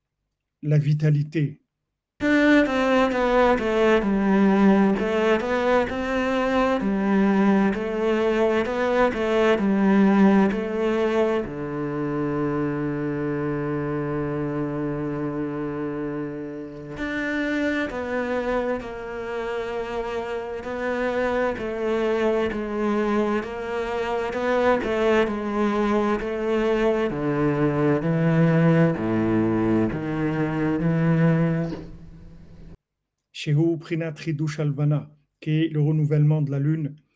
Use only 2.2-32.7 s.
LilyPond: \new Staff \with { instrumentName = "cello" } { \time 4/4 \tempo 4 = 65 d'8 c'8 b8 a8 g4 a8 b8 | c'4 g4 a4 b8 a8 | g4 a4 d2~ | d1 |
d'4 b4 ais2 | b4 a4 gis4 ais4 | b8 a8 gis4 a4 d4 | e4 a,4 dis4 e4 | }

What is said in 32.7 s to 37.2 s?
Shehu Prinat Ridush Alvana, qui est le renouvellement de la lune,